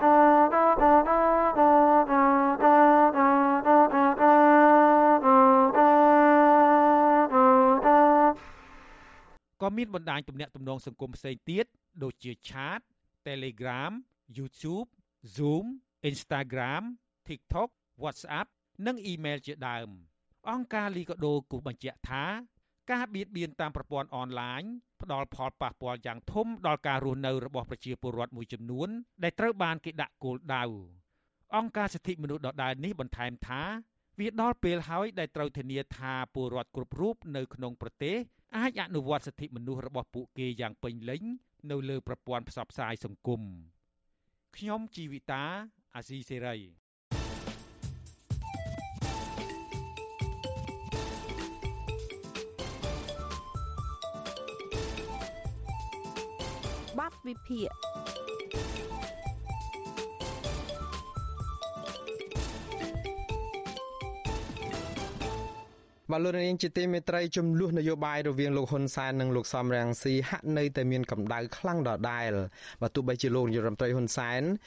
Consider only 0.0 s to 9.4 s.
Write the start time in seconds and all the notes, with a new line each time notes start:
0.00 D4
0.51 E4
0.79 D4
1.05 E4
1.55 D4
2.06 C#4
2.61 D4
3.13 C#4
3.63 D4
3.91 C#4
4.17 D4
5.21 C4
5.75 D4
7.29 C4
7.83 D4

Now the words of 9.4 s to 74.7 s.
ក៏មានបណ្ដាញទំនាក់ទំនងសង្គមផ្សេងទៀត ដូចជា Chat, Telegram, YouTube, Zoom, Instagram, TikTok, WhatsApp និងអ៊ីមែលជាដើមអង្គការលីកាដូគូបញ្ជាក់ថាការបៀតបៀនតាមប្រព័ន្ធអនឡាញផ្ដល់ផលប៉ះពាល់យ៉ាងធំដល់ការរស់នៅរបស់ប្រជាពលរដ្ឋមួយចំនួនដែលត្រូវបានគេដាក់គោលដៅអង្គការសិទ្ធិមនុស្សដដែលនេះបន្ថែមថាវាដល់ពេលហើយដែលត្រូវធានាថាពលរដ្ឋគ្រប់រូបនៅក្នុងប្រទេសអាចអនុវត្តសិទ្ធិមនុស្សរបស់ពួកគេយ៉ាងពេញលេញនៅលើប្រព័ន្ធផ្សព្វផ្សាយសង្គមខ្ញុំជីវិតាអាស៊ីសេរីបទវិភាគបាទលោកនាងជាទីមេត្រីចំនួននយោបាយរវាងលោកហ៊ុនសែននិងលោកសំរងស៊ីហាក់នៅតែមានកម្ដៅខ្លាំងដដែលបាទទោះបីជាលោកនាយរដ្ឋមន្ត្រីហ៊ុនសែន